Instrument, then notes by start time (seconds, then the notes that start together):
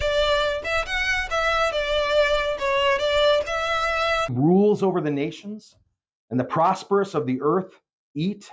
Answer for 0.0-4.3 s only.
violin
0.00 D5
0.64 E5
0.86 F#5
1.30 E5
1.71 D5
2.58 C#5
2.98 D5
3.46 E5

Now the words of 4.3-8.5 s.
rules over the nations. and the prosperous of the earth eat